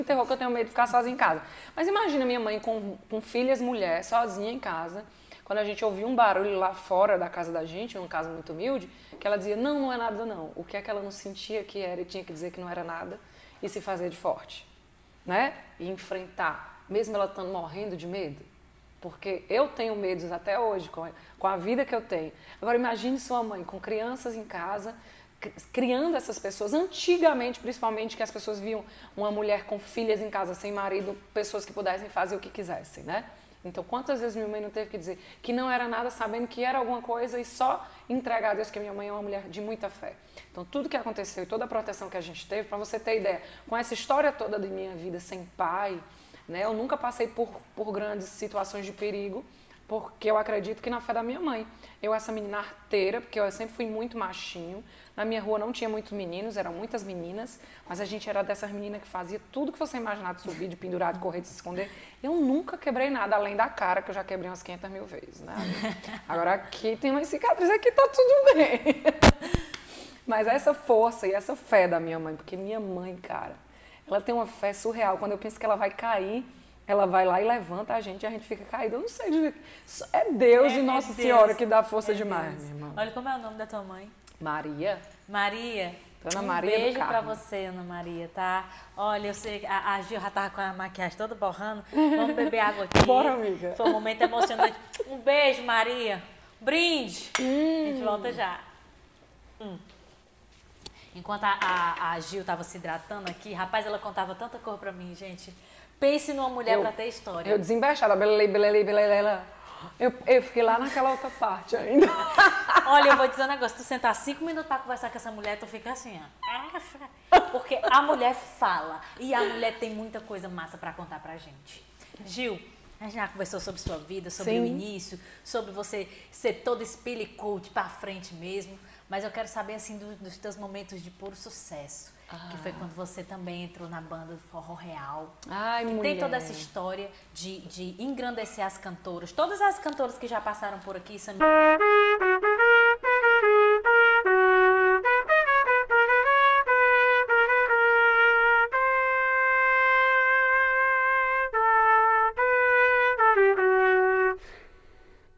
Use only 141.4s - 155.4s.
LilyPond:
\new Staff \with { instrumentName = "trumpet" } { \time 4/4 \tempo 4 = 148 dis'4 gis'4 fis'8 gis'8 ais'4 | b'8 ais'8 gis'4 ais'4 fis'4~ | fis'4 b'8 dis''8 cis''8 b'8 ais'8 b'8 | cis''4 b'4. ais'8 b'8 ais'8~ |
ais'2 c''2~ | c''1~ | c''4 a'2 b'4~ | b'4 a'8 g'8 fis'2 | }